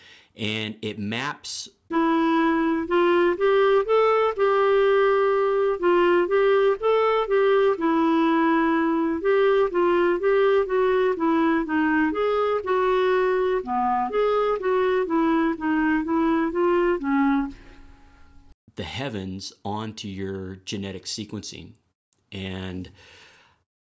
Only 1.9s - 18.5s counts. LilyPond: \new Staff \with { instrumentName = "clarinet" } { \time 4/4 \tempo 4 = 123 e'2 f'4 g'4 | a'4 g'2. | f'4 g'4 a'4 g'4 | e'2. g'4 |
f'4 g'4 fis'4 e'4 | dis'4 gis'4 fis'2 | b4 gis'4 fis'4 e'4 | dis'4 e'4 f'4 cis'4 | }